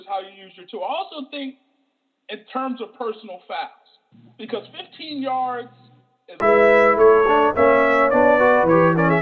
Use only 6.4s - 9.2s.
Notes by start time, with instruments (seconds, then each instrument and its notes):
6.40 tuba G#3, trombone E4, horn B4, trumpet E5
6.96 tuba A3, horn A4, trumpet C#5
7.27 trombone D4
7.54 tuba A#3, trombone C#4, horn C#5, trumpet E5
8.10 tuba B3, trombone D4, trumpet D5
8.37 trombone F#4, horn B4
8.63 tuba E3, trumpet C#5
8.70 trombone G4
8.94 trombone C#4, horn A#4, trumpet D5
9.07 horn G#4, trumpet E5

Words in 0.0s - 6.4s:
how you use your two. I also think in terms of personal fouls, because 15 yards is